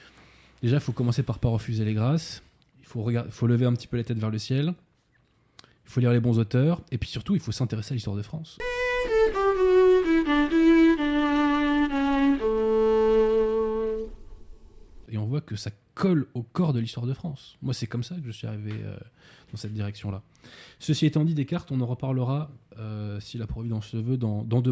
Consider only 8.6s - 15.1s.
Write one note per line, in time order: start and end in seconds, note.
8.60 9.07 B4
9.08 9.32 A4
9.34 9.56 G4
9.56 10.03 F#4
10.04 10.25 E4
10.25 10.49 D4
10.50 10.97 E4
10.97 11.89 D4
11.89 12.36 C#4
12.39 14.05 A3